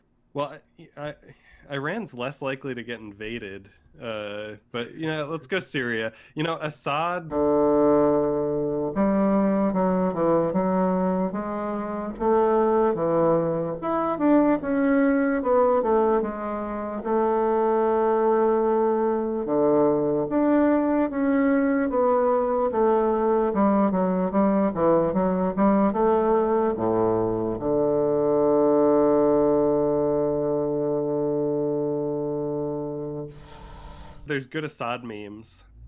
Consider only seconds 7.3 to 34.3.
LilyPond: \new Staff \with { instrumentName = "bassoon" } { \time 4/4 \tempo 4 = 74 d2 g4 fis8 e8 | fis4 gis4 a4 e4 | e'8 d'8 cis'4 b8 a8 gis4 | a2. d4 |
d'4 cis'4 b4 a4 | g8 fis8 g8 e8 fis8 g8 a4 | a,4 d2.~ | d1 | }